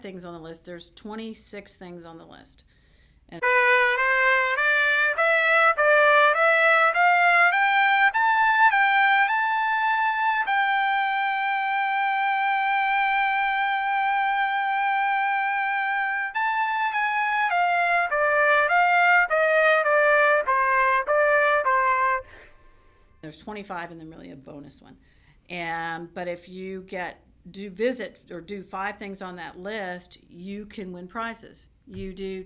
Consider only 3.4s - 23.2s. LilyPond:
\new Staff \with { instrumentName = "trumpet" } { \time 4/4 \tempo 4 = 102 b'4 c''4 d''4 e''4 | d''4 e''4 f''4 g''4 | a''4 g''4 a''2 | g''1~ |
g''1~ | g''2 a''4 gis''4 | f''4 d''4 f''4 dis''4 | d''4 c''4 d''4 c''4 | }